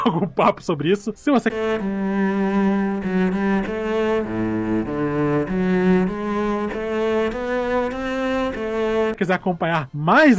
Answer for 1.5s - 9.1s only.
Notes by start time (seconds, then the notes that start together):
1.50 A3
1.79 G3
3.04 F#3
3.32 G3
3.67 A3
4.25 A2
4.86 D3
5.48 F#3
6.07 G#3
6.73 A3
7.32 B3
7.91 C4
8.55 A3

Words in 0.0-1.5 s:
algum papo sobre isso. Se você